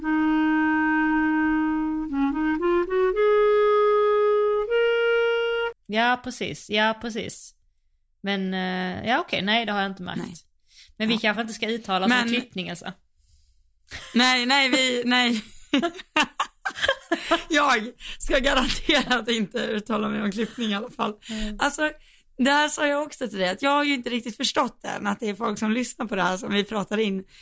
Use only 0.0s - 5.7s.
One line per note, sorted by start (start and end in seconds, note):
0.00 2.08 D#4
2.08 2.31 C#4
2.31 2.57 D#4
2.58 2.85 F4
2.87 3.13 F#4
3.13 4.67 G#4
4.67 5.71 A#4